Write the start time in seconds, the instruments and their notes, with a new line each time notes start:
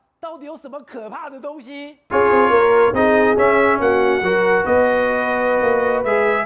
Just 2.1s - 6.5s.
2.10 tuba C#4, trombone F4, horn G#4, trumpet C#5
2.31 tuba C4
2.50 tuba A#3, horn A#4
2.92 tuba C4, trombone D#4, horn G#4, trumpet D#5
3.36 trombone C#4, tuba C#4, trumpet E5
3.79 tuba A#3, horn F#4, trumpet F#5
4.22 tuba F#3, trombone F#4, horn A#4
4.64 tuba B3, horn B4, trumpet D#5
5.62 tuba A#3
6.04 tuba G#3, trombone G#4, trumpet E5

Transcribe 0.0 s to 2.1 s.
到底有什么可怕的东西？